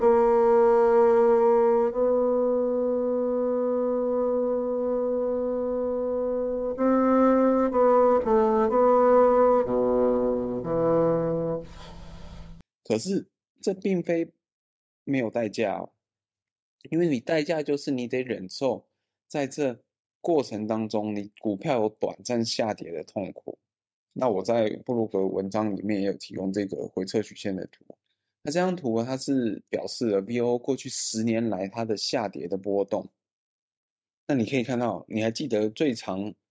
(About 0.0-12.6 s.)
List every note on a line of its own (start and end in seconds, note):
0.00 1.90 A#3
1.90 6.74 B3
6.77 7.71 C4
7.71 8.19 B3
8.24 8.69 A3
8.69 9.64 B3
9.64 10.61 B2
10.63 11.60 E3